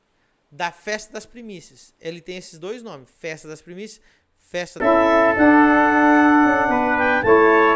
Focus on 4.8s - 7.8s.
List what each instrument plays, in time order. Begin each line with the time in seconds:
4.80 tuba C#4, saxophone E4, trumpet A4, clarinet E5
5.35 saxophone D4, tuba D4, clarinet F#5
6.45 tuba C#4
6.68 tuba B3, trumpet B4
6.98 clarinet G5
7.22 tuba A3, saxophone E4, trumpet C#5, clarinet A5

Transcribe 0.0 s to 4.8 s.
da festa das primícias. Ele tem esses dois nomes: festa das primícias, festa